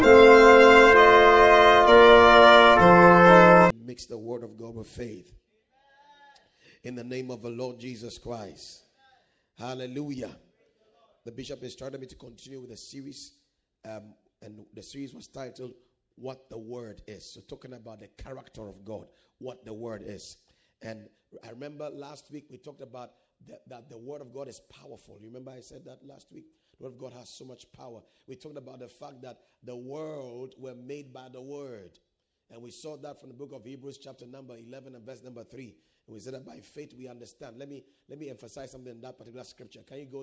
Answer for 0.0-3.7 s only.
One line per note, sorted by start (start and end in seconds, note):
0.00 1.85 A3
0.00 0.92 C4
0.00 1.85 C5
0.00 0.95 F5
0.92 3.23 F4
0.92 1.86 D#5
1.85 2.78 A#3
1.85 2.76 A#4
1.85 2.78 D5
2.76 3.70 F3
2.76 3.68 A4
2.76 3.70 C5
3.27 3.70 D#4